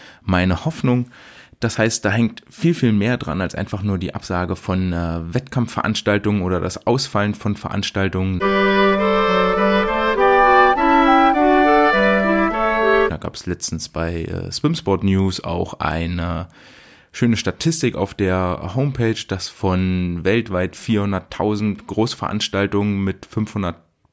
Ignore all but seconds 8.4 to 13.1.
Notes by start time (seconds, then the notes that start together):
8.40 G3 G4 B4 D5
8.97 A4 C5
9.27 F#3
9.55 G3 B4
9.86 A3 C5
10.14 B3 G4 D5 G5
10.43 F#4
10.75 C#4 E4 E5 A5
11.06 G5
11.33 D4 F#4 D5 F#5
11.64 A4
11.91 G3 B4 E5
12.23 E4
12.49 A3 A4 C#5
12.81 G4